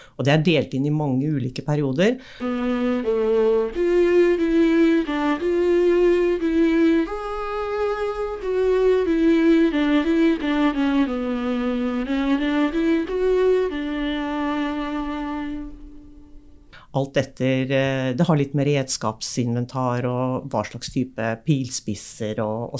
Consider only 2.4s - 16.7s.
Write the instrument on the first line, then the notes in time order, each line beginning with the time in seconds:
viola
2.40 B3
3.04 A3
3.75 F4
4.38 E4
5.06 D4
5.40 F4
6.40 E4
7.06 G#4
8.42 F#4
9.06 E4
9.72 D4
10.04 E4
10.41 D4
10.74 C#4
11.06 B3
12.05 C#4
12.38 D4
12.72 E4
13.07 F#4
13.70 D4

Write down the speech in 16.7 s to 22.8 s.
Alt etter eh, Det har litt med redskapsinventar og hva slags type pilspisser og, og